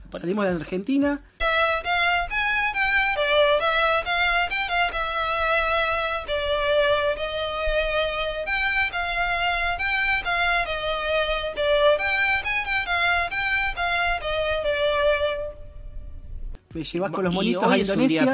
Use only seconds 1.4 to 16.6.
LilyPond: \new Staff \with { instrumentName = "violin" } { \time 4/4 \tempo 4 = 136 e''4 f''4 gis''4 g''4 | d''4 e''4 f''4 g''8 f''8 | e''2. d''4~ | d''4 dis''2. |
g''4 f''2 g''4 | f''4 dis''2 d''4 | g''4 gis''8 g''8 f''4 g''4 | f''4 dis''4 d''2 | }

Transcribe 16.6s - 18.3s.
me llevas con los Y monitos hoy a es un día Indonesia.